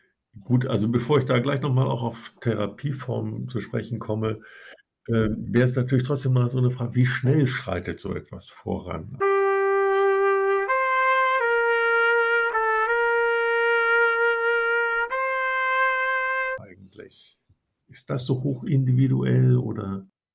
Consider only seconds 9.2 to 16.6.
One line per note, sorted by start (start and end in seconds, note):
9.20 10.67 G4
10.67 11.40 C5
11.40 12.51 A#4
12.53 12.87 A4
12.87 15.09 A#4
15.10 16.58 C5